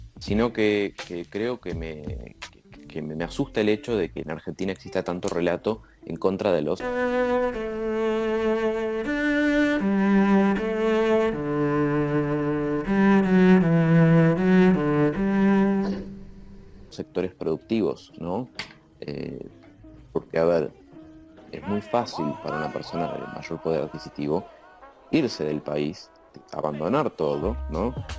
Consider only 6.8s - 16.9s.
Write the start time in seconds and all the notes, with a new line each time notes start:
6.80 B3
7.53 A3
9.04 D4
9.80 G3
10.57 A3
11.32 D3
12.86 G3
13.23 F#3
13.61 E3
14.36 F#3
14.74 D3
15.15 G3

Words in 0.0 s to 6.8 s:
sino que, creo que me, me, asusta el hecho de que en Argentina exista tanto relato en contra de los